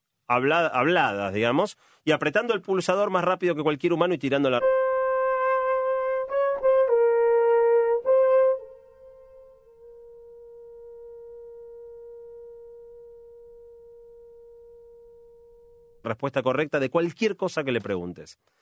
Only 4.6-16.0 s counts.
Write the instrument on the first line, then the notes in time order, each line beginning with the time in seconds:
horn
4.60 C5
6.28 C#5
6.61 C5
6.88 A#4
8.04 C5
8.58 A#4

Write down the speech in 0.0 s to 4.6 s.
habla- habladas, digamos, y apretando el pulsador más rápido que cualquier humano y tirando la